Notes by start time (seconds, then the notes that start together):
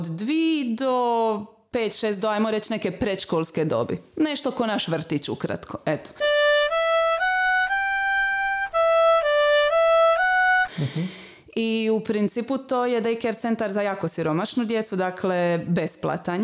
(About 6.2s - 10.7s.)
6.20 D5
6.69 E5
7.19 F#5
7.68 G5
8.72 E5
9.22 D5
9.70 E5
10.17 F#5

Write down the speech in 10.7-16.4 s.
uh I u principu to je daycare centar za jako siromašnu djecu, dakle besplatan